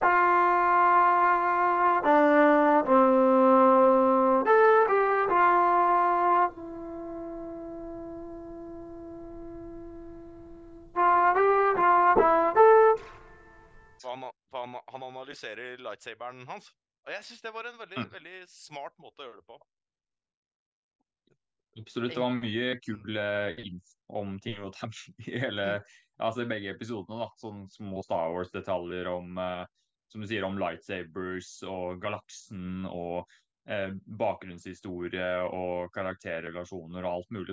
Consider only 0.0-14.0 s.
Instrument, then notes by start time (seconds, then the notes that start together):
trombone
0.02 F4
2.03 D4
2.85 C4
4.45 A4
4.88 G4
5.29 F4
6.50 E4
10.95 F4
11.35 G4
11.76 F4
12.18 E4
12.55 A4